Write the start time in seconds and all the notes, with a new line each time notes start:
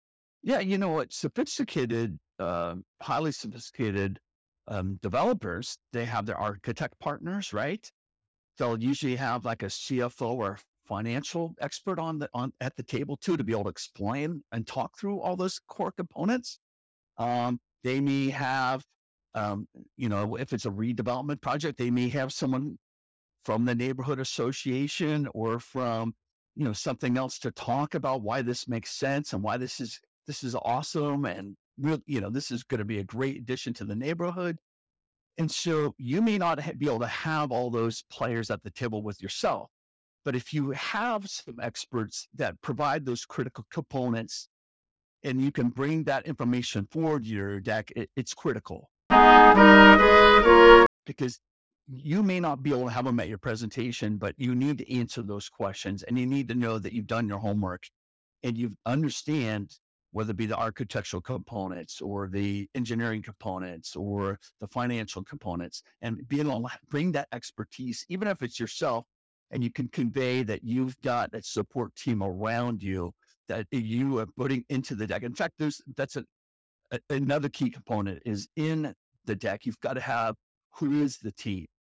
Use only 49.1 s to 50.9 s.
49.10 G#3 B3 D#4 G#4
49.53 G3 D#4 A#4 D#5
49.97 G#3 G#4 B4
50.41 A#3 F4 A#4 C#5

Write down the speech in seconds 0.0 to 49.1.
Yeah, you know what? Sophisticated, um, highly sophisticated um, developers, they have their architect partners, right? They'll usually have like a CFO or financial expert on the on at the table too to be able to explain and talk through all those core components. Um, they may have, um, you know, if it's a redevelopment project, they may have someone from the neighborhood association or from you know something else to talk about why this makes sense and why this is this is awesome and you know this is going to be a great addition to the neighborhood. And so you may not be able to have all those players at the table with yourself but if you have some experts that provide those critical components and you can bring that information forward to your deck it, it's critical.